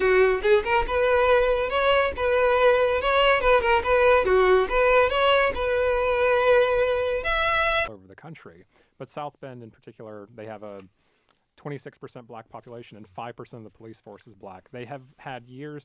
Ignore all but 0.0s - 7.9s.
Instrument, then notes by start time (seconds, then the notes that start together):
violin
0.00 F#4
0.42 G#4
0.64 A#4
0.87 B4
1.69 C#5
2.16 B4
3.01 C#5
3.40 B4
3.61 A#4
3.83 B4
4.25 F#4
4.69 B4
5.09 C#5
5.54 B4
7.23 E5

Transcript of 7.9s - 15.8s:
over the country. But South Bend in particular, they have a 26% black population and 5% of the police force is black. They have had years